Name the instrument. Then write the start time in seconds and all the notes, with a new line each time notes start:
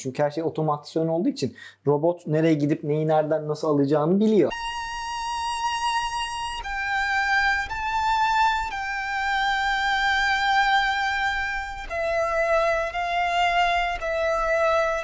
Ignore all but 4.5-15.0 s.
violin
4.50 A#5
6.63 G5
7.69 A5
8.71 G5
11.89 E5
12.93 F5
14.01 E5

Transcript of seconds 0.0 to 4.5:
Çünkü her şey otomasyon olduğu için robot nereye gidip neyi nereden nasıl alacağını biliyor.